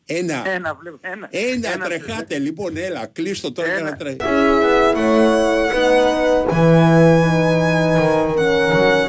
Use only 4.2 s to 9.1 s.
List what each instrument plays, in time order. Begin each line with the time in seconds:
4.20 double bass C#4, horn E4 G#4, violin E5
4.61 double bass B3
4.95 double bass A3, horn C#5, violin F#5
5.70 double bass B3, horn D#4 B4
6.46 double bass E3, horn E4, violin G#5
7.20 horn D#4
7.97 double bass D#3
8.32 horn C#4 A#4, violin F#5
8.73 double bass F#3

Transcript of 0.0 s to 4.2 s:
Ένα. Ένα βλέπω. Ένα, Ένα Ένα τρεχάτε λοιπόν, έλα, κλείστο τώρα για Ένα, να τρέχει.